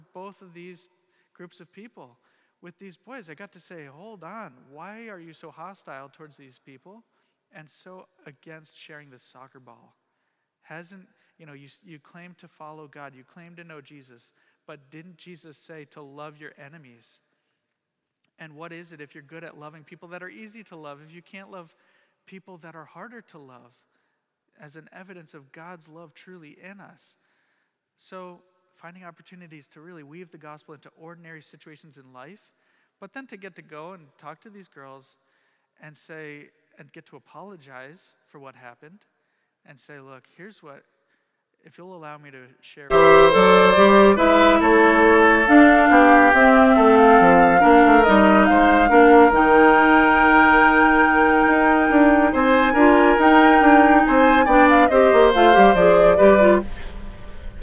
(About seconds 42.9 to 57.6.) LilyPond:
<<
  \new Staff \with { instrumentName = "flute" } { \time 4/4 \tempo 4 = 140 e''4 d''2 e''4 | cis''2 f''2 | e''4. f''2~ f''8 | dis''4 f''2 g''4~ |
g''1~ | g''2 gis''2 | g''2 gis''4 g''8 f''8 | dis''4 f''4 d''2 | }
  \new Staff \with { instrumentName = "oboe" } { \time 4/4 c''2. b'4 | a'2. g'4~ | g'4 a'2 ais'4~ | ais'4 c''4 ais'2~ |
ais'1~ | ais'2 c''4 ais'4~ | ais'2 c''4 d''4 | c''2. b'4 | }
  \new Staff \with { instrumentName = "clarinet" } { \time 4/4 g'4 a'4 g'4 e'4~ | e'2 d'2 | c'2. d'4 | dis'2 d'4 dis'4~ |
dis'1~ | dis'2. f'4 | dis'2. d'4 | g'4 f'8 g'8 gis'4 g'8 f'8 | }
  \new Staff \with { instrumentName = "bassoon" } { \time 4/4 e4 fis4 g4 gis4 | a2 d'4 b4 | c'4 a4 f4 ais8 a8 | g4 gis4 ais4 dis4~ |
dis1 | dis'4 d'4 c'4 d'4 | dis'4 d'4 c'4 b4 | c'8 ais8 a8 g8 f4 g4 | }
>>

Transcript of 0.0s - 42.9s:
both of these groups of people. With these boys, I got to say, hold on, why are you so hostile towards these people and so against sharing the soccer ball? Hasn't, you know, you, you claim to follow God, you claim to know Jesus, but didn't Jesus say to love your enemies? And what is it if you're good at loving people that are easy to love, if you can't love people that are harder to love as an evidence of God's love truly in us? So finding opportunities to really weave the gospel into ordinary situations in life, but then to get to go and talk to these girls and say, and get to apologize for what happened and say, look, here's what, if you'll allow me to share